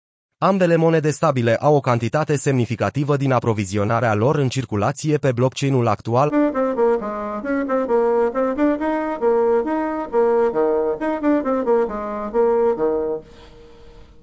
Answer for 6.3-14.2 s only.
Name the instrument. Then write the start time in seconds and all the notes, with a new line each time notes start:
bassoon
6.30 D4
6.53 C4
6.75 A#3
7.00 G#3
7.42 C#4
7.68 C4
7.87 A#3
8.33 C4
8.56 D4
8.78 D#4
9.20 A#3
9.64 D#4
10.11 A#3
10.52 D#3
11.00 D#4
11.21 D4
11.43 C4
11.65 A#3
11.87 G#3
12.32 A#3
12.76 D#3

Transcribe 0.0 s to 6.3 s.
Ambele monede stabile au o cantitate semnificativă din aprovizionarea lor în circulație pe blockchain-ul actual